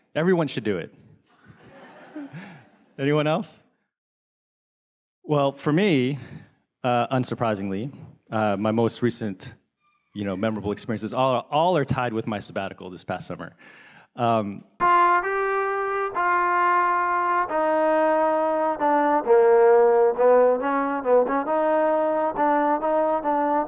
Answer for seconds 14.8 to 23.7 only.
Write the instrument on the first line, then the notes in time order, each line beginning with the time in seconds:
trombone
14.80 F4
15.22 G4
16.15 F4
17.49 D#4
18.79 D4
19.25 A#3
20.17 B3
20.60 C#4
21.03 B3
21.27 C#4
21.45 D#4
22.36 D4
22.80 D#4
23.22 D4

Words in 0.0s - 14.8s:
Everyone should do it. Anyone else? Well, for me, uh, unsurprisingly, uh, my most recent you know, memorable experiences all, all are tied with my sabbatical this past summer. Um,